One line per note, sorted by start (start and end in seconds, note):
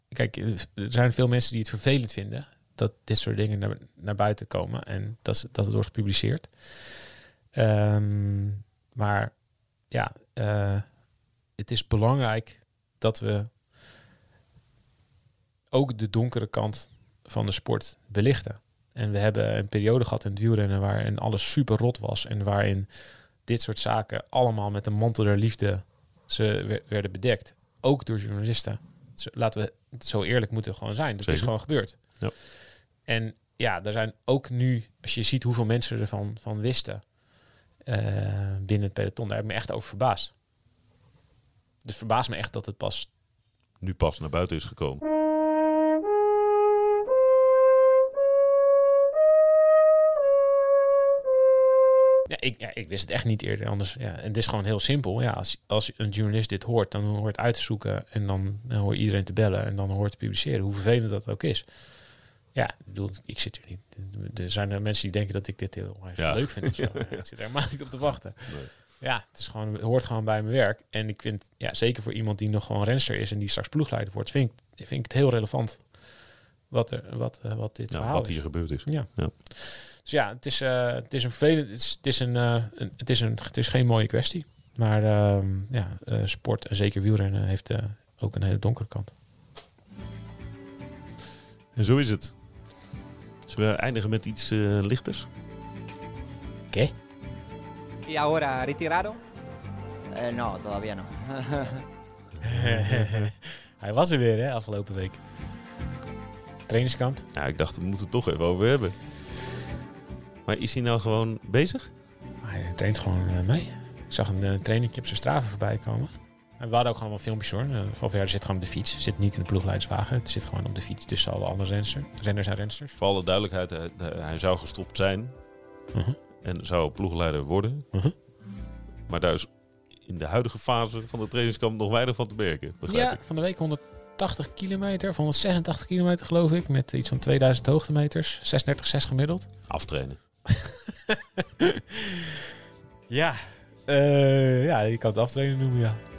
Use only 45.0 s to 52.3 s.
45.01 46.02 D#4
46.02 47.05 G#4
47.07 48.10 C5
48.13 49.13 C#5
49.13 50.16 D#5
50.16 51.19 C#5
51.24 52.26 C5